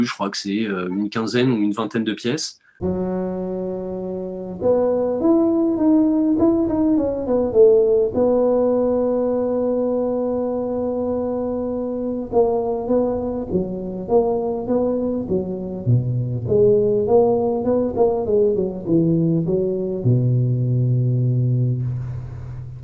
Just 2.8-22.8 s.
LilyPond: \new Staff \with { instrumentName = "tuba" } { \time 4/4 \tempo 4 = 101 fis2. b4 | e'4 dis'4 e'8 dis'8 cis'8 b8 | a4 b2.~ | b1 |
ais4 b4 fis4 ais4 | b4 fis4 b,4 gis4 | ais4 b8 ais8 gis8 fis8 e4 | fis4 b,2. | }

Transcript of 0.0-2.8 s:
je crois que c'est une quinzaine ou une vingtaine de pièces.